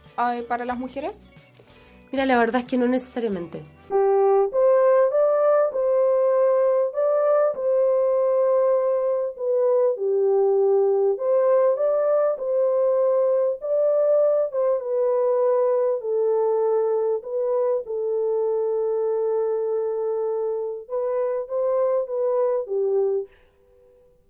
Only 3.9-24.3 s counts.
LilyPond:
\new Staff \with { instrumentName = "horn" } { \time 4/4 \tempo 4 = 99 g'4 c''4 d''4 c''4~ | c''4 d''4 c''2~ | c''4 b'4 g'2 | c''4 d''4 c''2 |
d''4. c''8 b'2 | a'2 b'4 a'4~ | a'1 | b'4 c''4 b'4 g'4 | }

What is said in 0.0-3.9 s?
eh, para las mujeres? Mira, la verdad es que no necesariamente.